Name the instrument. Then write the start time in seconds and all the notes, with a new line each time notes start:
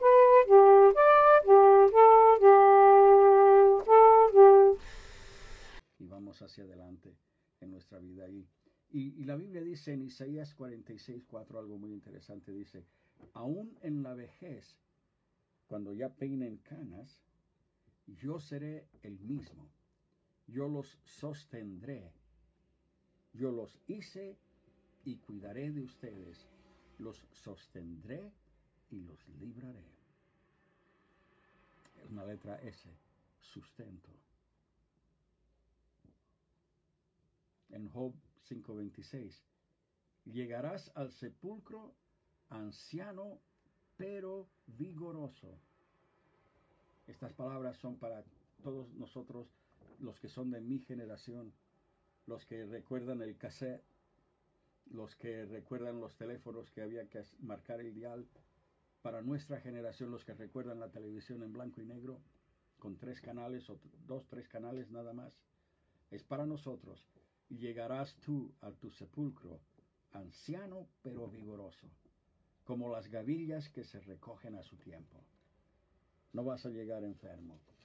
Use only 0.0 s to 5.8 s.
saxophone
0.00 B4
0.45 G4
0.94 D5
1.42 G4
1.91 A4
2.38 G4
3.86 A4
4.30 G4